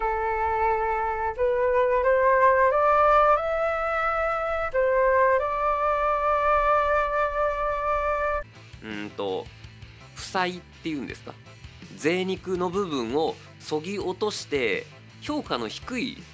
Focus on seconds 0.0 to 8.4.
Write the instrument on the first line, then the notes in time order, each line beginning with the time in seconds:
flute
0.00 A4
1.36 B4
2.03 C5
2.71 D5
3.36 E5
4.73 C5
5.39 D5